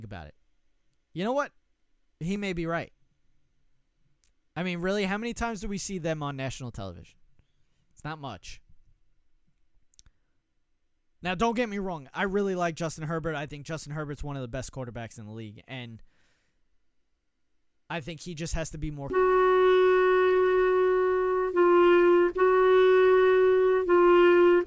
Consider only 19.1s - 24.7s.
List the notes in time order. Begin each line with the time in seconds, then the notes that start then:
19.10 F#4
21.53 F4
22.35 F#4
23.85 F4